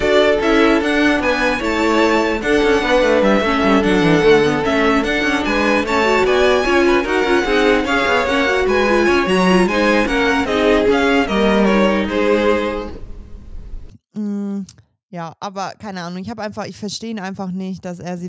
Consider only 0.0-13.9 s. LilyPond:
<<
  \new Staff \with { instrumentName = "violin" } { \time 4/4 \tempo 4 = 149 d''4 e''4 fis''4 gis''4 | a''2 fis''2 | e''4. fis''2 e''8~ | e''8 fis''4 gis''4 a''4 gis''8~ |
gis''4. fis''2 f''8~ | f''8 fis''4 gis''4. ais''4 | gis''4 fis''4 dis''4 f''4 | dis''4 cis''4 c''2 | }
  \new Staff \with { instrumentName = "violin" } { \time 4/4 a'2. b'4 | cis''2 a'4 b'4~ | b'8 a'2.~ a'8~ | a'4. b'4 cis''4 d''8~ |
d''8 cis''8 b'8 ais'4 gis'4 cis''8~ | cis''4. b'4 cis''4. | c''4 ais'4 gis'2 | ais'2 gis'2 | }
  \new Staff \with { instrumentName = "viola" } { \time 4/4 fis'4 e'4 d'2 | e'2 d'2~ | d'8 cis'4 d'4 a8 b8 cis'8~ | cis'8 d'2 cis'8 fis'4~ |
fis'8 f'4 fis'8 f'8 dis'4 gis'8~ | gis'8 cis'8 fis'4 f'4 fis'8 f'8 | dis'4 cis'4 dis'4 cis'4 | ais4 dis'2. | }
  \new Staff \with { instrumentName = "cello" } { \time 4/4 d'4 cis'4 d'4 b4 | a2 d'8 cis'8 b8 a8 | g8 a8 g8 fis8 e8 d4 a8~ | a8 d'8 cis'8 gis4 a4 b8~ |
b8 cis'4 dis'8 cis'8 c'4 cis'8 | b8 ais4 gis4 cis'8 fis4 | gis4 ais4 c'4 cis'4 | g2 gis2 | }
>>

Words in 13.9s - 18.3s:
Mm, ja, aber keine Ahnung, ich habe einfach, ich verstehe ihn einfach nicht, dass er sie